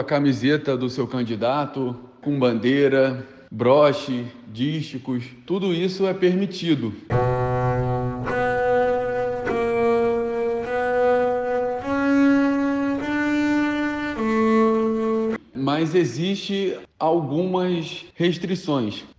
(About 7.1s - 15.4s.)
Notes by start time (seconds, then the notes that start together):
7.10 B2
8.29 B3
9.48 A#3
10.65 B3
11.82 C#4
13.00 D4
14.16 A3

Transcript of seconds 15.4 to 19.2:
mas existe algumas restrições.